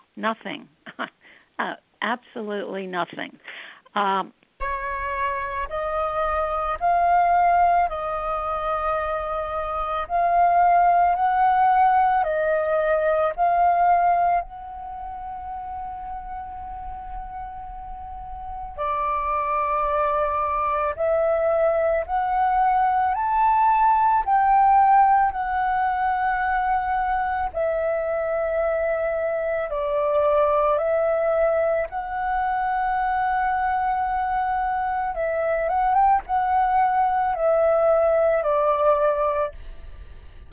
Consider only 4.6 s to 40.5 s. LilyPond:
\new Staff \with { instrumentName = "flute" } { \time 4/4 \tempo 4 = 55 cis''4 dis''4 f''4 dis''4~ | dis''4 f''4 fis''4 dis''4 | f''4 fis''2.~ | fis''4 d''2 e''4 |
fis''4 a''4 g''4 fis''4~ | fis''4 e''2 d''4 | e''4 fis''2. | e''8 fis''16 g''16 fis''4 e''4 d''4 | }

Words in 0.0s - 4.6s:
Nothing. uh, absolutely nothing. Um,